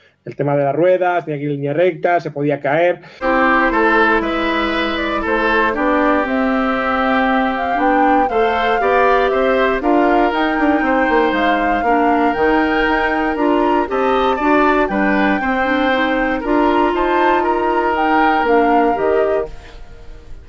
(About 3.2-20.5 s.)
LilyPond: <<
  \new Staff \with { instrumentName = "flute" } { \time 4/4 \tempo 4 = 118 c''2 e''4. d''8 | c''4 d''4 e''2~ | e''8 f''8 g''4 f''2 | e''4 f''4 g''2 |
f''2 g''2 | ais''4 a''2 g''4~ | g''2 ais''4 a''4 | ais''4 g''4 f''4 dis''4 | }
  \new Staff \with { instrumentName = "oboe" } { \time 4/4 g'4 a'4 b'2 | a'4 g'2.~ | g'2 c''4 d''4 | c''4 ais'2 c''4~ |
c''4 ais'2.~ | ais'4 dis''4 d''4 b'4 | c''2 ais'4 c''4 | ais'1 | }
  \new Staff \with { instrumentName = "clarinet" } { \time 4/4 e'1~ | e'4 d'4 c'2~ | c'4 d'4 a'4 g'4~ | g'4 f'4 dis'2~ |
dis'4 d'4 dis'2 | f'4 g'4 fis'4 d'4 | c'8 d'8 dis'4 f'2~ | f'4 dis'4 d'4 g'4 | }
  \new Staff \with { instrumentName = "bassoon" } { \time 4/4 c'4 a4 gis2 | a4 b4 c'2~ | c'4 b4 a4 b4 | c'4 d'4 dis'8 d'8 c'8 ais8 |
gis4 ais4 dis4 dis'4 | d'4 c'4 d'4 g4 | c'2 d'4 dis'4~ | dis'2 ais4 dis4 | }
>>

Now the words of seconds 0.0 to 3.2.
el tema de las ruedas, tenía que ir línea recta, se podía caer.